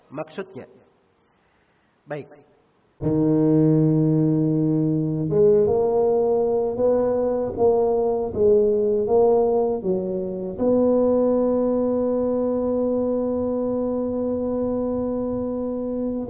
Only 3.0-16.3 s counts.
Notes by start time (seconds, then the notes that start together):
3.02 D#3
5.29 G#3
5.66 A#3
6.77 B3
7.57 A#3
8.34 G#3
9.07 A#3
9.82 F#3
10.58 B3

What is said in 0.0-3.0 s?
maksudnya. Baik.